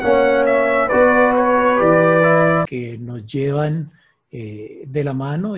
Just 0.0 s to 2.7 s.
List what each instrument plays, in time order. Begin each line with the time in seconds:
0.00 tuba A#3, trombone C#4, horn C#5, trumpet F#5
0.46 trumpet E5
0.86 trombone F#4, horn B4, trumpet D5
0.93 tuba B3
1.36 trumpet C#5
1.76 tuba E3, trombone G4, trumpet D5
2.23 trombone E4